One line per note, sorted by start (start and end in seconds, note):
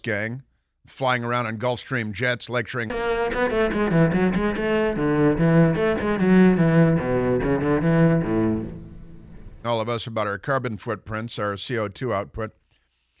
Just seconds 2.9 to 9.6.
2.90 3.31 A#3
3.33 3.50 B3
3.50 3.70 A3
3.72 3.91 G#3
3.91 4.11 E3
4.13 4.33 F#3
4.35 4.55 G#3
4.56 4.96 A3
4.96 5.37 D3
5.38 5.75 E3
5.75 5.96 A3
6.00 6.19 G#3
6.19 6.57 F#3
6.57 6.98 E3
6.99 7.40 B2
7.43 7.61 C#3
7.61 7.81 D3
7.81 8.22 E3
8.23 8.64 A2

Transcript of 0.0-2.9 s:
gang, flying around on Gulfstream jets, lecturing